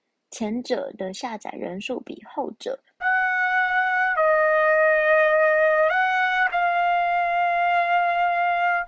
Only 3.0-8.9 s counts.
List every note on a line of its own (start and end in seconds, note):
3.00 4.16 F#5
4.16 5.89 D#5
5.89 6.48 F#5
6.51 8.87 F5